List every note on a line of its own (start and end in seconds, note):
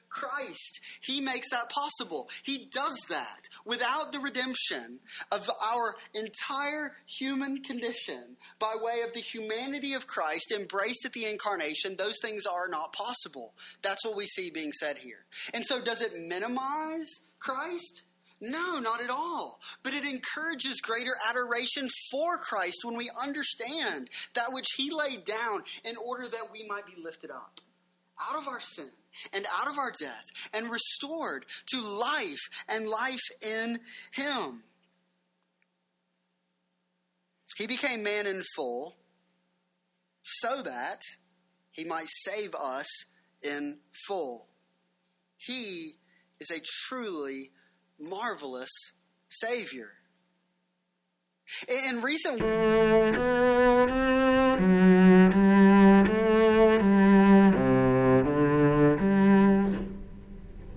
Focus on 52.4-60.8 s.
52.40 53.13 A3
53.15 53.88 B3
53.88 54.58 C4
54.58 55.31 F#3
55.32 56.05 G3
56.07 56.80 A3
56.80 57.53 G3
57.54 58.24 C3
58.24 58.98 D3
58.99 59.72 G3